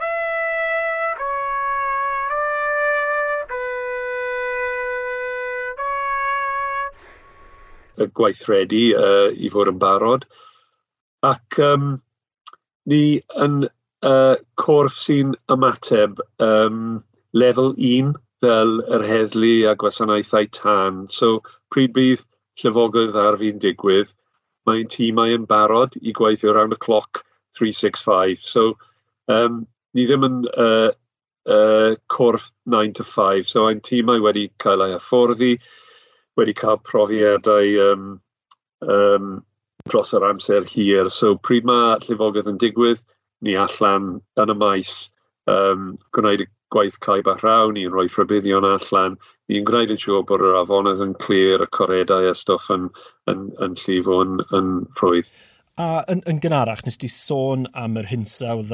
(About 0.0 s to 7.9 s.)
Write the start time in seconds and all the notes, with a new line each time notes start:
0.00 E5
1.18 C#5
2.29 D5
3.49 B4
5.76 C#5